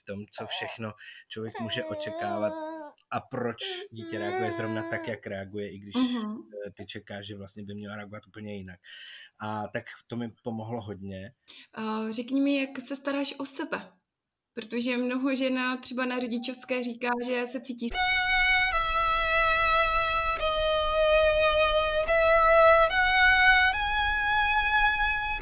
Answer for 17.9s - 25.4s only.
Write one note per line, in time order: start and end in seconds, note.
17.93 18.71 F#5
18.71 20.38 E5
20.39 22.06 D#5
22.07 22.89 E5
22.89 23.73 F#5
23.73 25.40 G#5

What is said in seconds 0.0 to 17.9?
tom, co všechno člověk může očekávat a proč dítě reaguje zrovna tak, jak reaguje, i když mm-hmm. ty čekáš, že vlastně by měla reagovat úplně jinak. A tak to mi pomohlo hodně. Uh, řekni mi, jak se staráš o sebe? Protože mnoho žena třeba na rodičovské říká, že se cítí